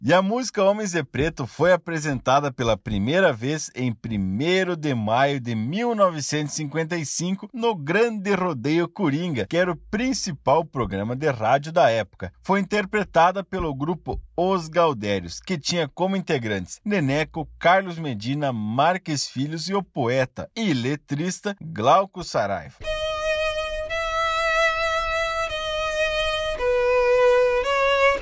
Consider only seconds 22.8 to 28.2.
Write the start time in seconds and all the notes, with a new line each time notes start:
22.83 D#5
23.89 E5
25.49 D#5
26.58 B4
27.63 C#5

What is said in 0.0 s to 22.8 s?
E a música Homens de Preto foi apresentada pela primeira vez em 1 de maio de 1955 no Grande Rodeio Coringa, que era o principal programa de rádio da época. Foi interpretada pelo grupo Os Galdérios, que tinha como integrantes Neneco, Carlos Medina, Marques Filhos e o poeta e letrista Glauco Saraiva.